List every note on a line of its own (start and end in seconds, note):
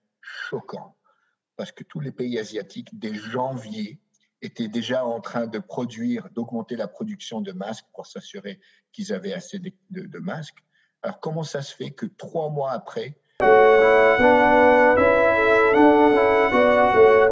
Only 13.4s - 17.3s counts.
13.40 14.18 A3
13.40 13.79 F#4
13.40 14.18 C#5
13.40 14.96 F#5
13.80 14.19 E4
14.18 14.96 B3
14.18 14.96 D4
14.18 15.34 B4
14.96 15.75 C#4
14.96 15.73 E4
14.96 15.73 E5
15.34 16.51 A4
15.73 16.12 D4
15.73 17.29 F#5
16.12 16.51 C#4
16.12 16.51 E4
16.51 16.91 B3
16.51 17.29 F#4
16.51 16.92 D5
16.93 17.31 A3
16.93 17.31 C#5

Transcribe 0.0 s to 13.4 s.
choquant. Parce que tous les pays asiatiques, dès janvier, étaient déjà en train de produire, d'augmenter la production de masques pour s'assurer qu'ils avaient assez de, de, masques. Alors comment ça se fait que trois mois après,